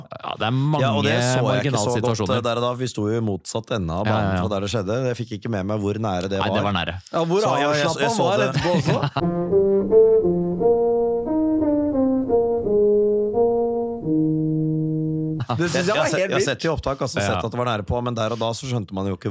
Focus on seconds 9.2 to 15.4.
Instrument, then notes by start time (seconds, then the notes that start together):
tuba
9.21 F3
9.50 G3
9.90 A3
10.23 F3
10.59 A#3
11.26 D#4
11.61 D4
11.92 C4
12.28 A#3
12.64 G#3
13.33 A#3
14.02 D#3